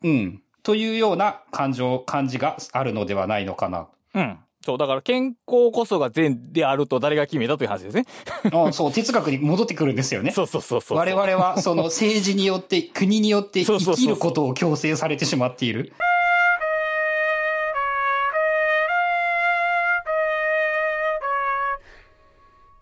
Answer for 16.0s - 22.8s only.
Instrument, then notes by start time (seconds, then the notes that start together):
trumpet
16.00 F5
16.60 D#5
17.74 C#5
18.33 D#5
18.88 F5
20.06 D#5
21.21 C#5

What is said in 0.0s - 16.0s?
うん。というような感情、感じがあるのではないのかな。うん。そう、だから健康こそが善であると誰が決めたという話ですね。あそう、哲学に戻ってくるんですよね。そうそうそうそう。我々はその政治によって、国によって生きることを強制されてしまっている。